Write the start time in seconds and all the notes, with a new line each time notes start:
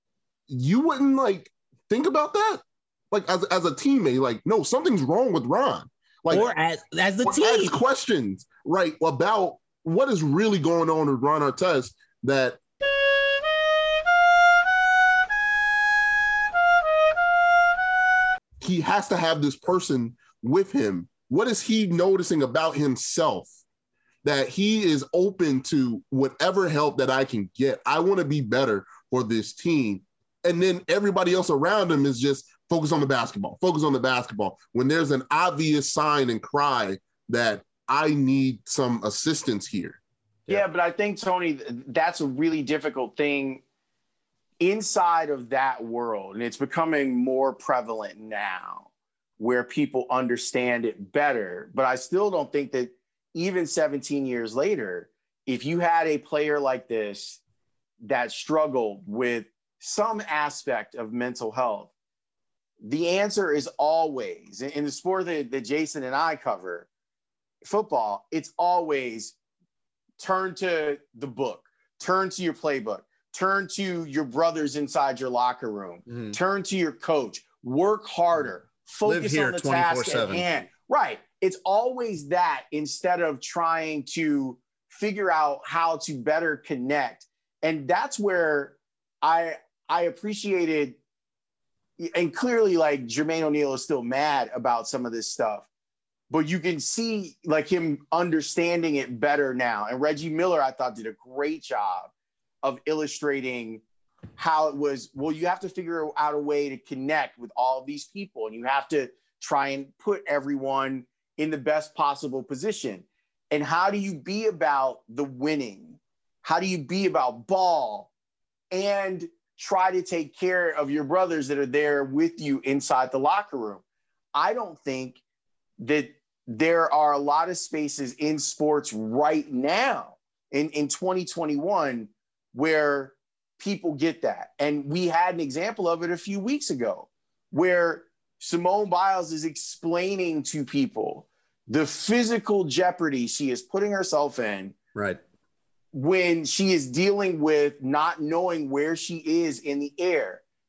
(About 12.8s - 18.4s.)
12.81 C#5
13.42 D#5
14.05 F5
14.64 F#5
15.28 G#5
16.52 F5
16.82 D#5
17.14 F5
17.75 F#5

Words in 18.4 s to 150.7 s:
he has to have this person with him. What is he noticing about himself that he is open to whatever help that I can get. I want to be better for this team. And then everybody else around him is just focus on the basketball, focus on the basketball. When there's an obvious sign and cry that I need some assistance here. Yeah, yeah but I think, Tony, that's a really difficult thing inside of that world. And it's becoming more prevalent now where people understand it better. But I still don't think that even 17 years later, if you had a player like this that struggled with some aspect of mental health, the answer is always in the sport that, that Jason and I cover, football, it's always turn to the book, turn to your playbook, turn to your brothers inside your locker room, mm-hmm. turn to your coach, work harder, focus on the task at hand. Right. It's always that instead of trying to figure out how to better connect. And that's where I I appreciated and clearly like Jermaine O'Neal is still mad about some of this stuff. But you can see like him understanding it better now. And Reggie Miller, I thought, did a great job of illustrating how it was. Well, you have to figure out a way to connect with all these people, and you have to try and put everyone in the best possible position. And how do you be about the winning? How do you be about ball and try to take care of your brothers that are there with you inside the locker room? I don't think that there are a lot of spaces in sports right now in, in 2021 where people get that. And we had an example of it a few weeks ago where Simone Biles is explaining to people the physical jeopardy she is putting herself in. Right. When she is dealing with not knowing where she is in the air.